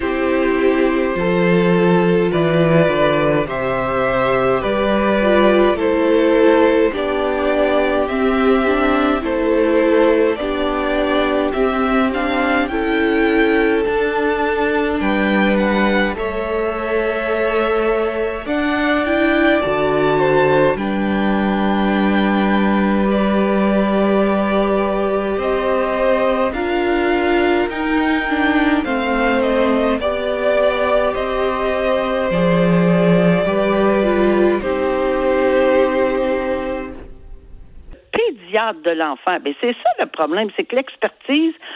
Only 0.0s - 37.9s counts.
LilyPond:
<<
  \new Staff \with { instrumentName = "violin" } { \time 4/4 \tempo 4 = 52 c''2 d''4 e''4 | d''4 c''4 d''4 e''4 | c''4 d''4 e''8 f''8 g''4 | a''4 g''8 fis''8 e''2 |
fis''8 g''8 a''4 g''2 | d''2 dis''4 f''4 | g''4 f''8 dis''8 d''4 dis''4 | d''2 c''2 | }
  \new Staff \with { instrumentName = "violin" } { \time 4/4 g'4 a'4 b'4 c''4 | b'4 a'4 g'2 | a'4 g'2 a'4~ | a'4 b'4 cis''2 |
d''4. c''8 b'2~ | b'2 c''4 ais'4~ | ais'4 c''4 d''4 c''4~ | c''4 b'4 g'2 | }
  \new Staff \with { instrumentName = "viola" } { \time 4/4 e'4 f'2 g'4~ | g'8 f'8 e'4 d'4 c'8 d'8 | e'4 d'4 c'8 d'8 e'4 | d'2 a'2 |
d'8 e'8 fis'4 d'2 | g'2. f'4 | dis'8 d'8 c'4 g'2 | gis'4 g'8 f'8 dis'2 | }
  \new Staff \with { instrumentName = "cello" } { \time 4/4 c'4 f4 e8 d8 c4 | g4 a4 b4 c'4 | a4 b4 c'4 cis'4 | d'4 g4 a2 |
d'4 d4 g2~ | g2 c'4 d'4 | dis'4 a4 b4 c'4 | f4 g4 c'2 | }
>>